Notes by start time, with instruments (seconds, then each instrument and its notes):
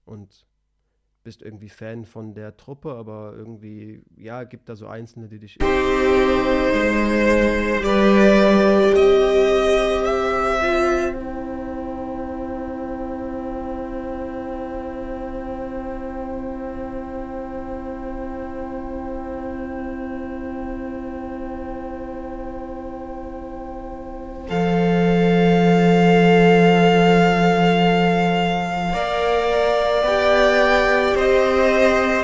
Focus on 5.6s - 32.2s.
5.60 cello C4, viola D#4, violin G4 C5
6.72 cello G#3, violin C5
7.79 cello G3, viola G4, violin B4 D5
8.94 cello C4, violin C5 D#5
10.05 violin E5
10.61 viola F4
11.13 viola E4, violin G5
24.48 cello F3, viola A4, violin F5
28.92 cello A#3, viola A#4, violin D5
30.03 cello B3, viola G4, violin G5
31.15 cello C4, violin C5 D#5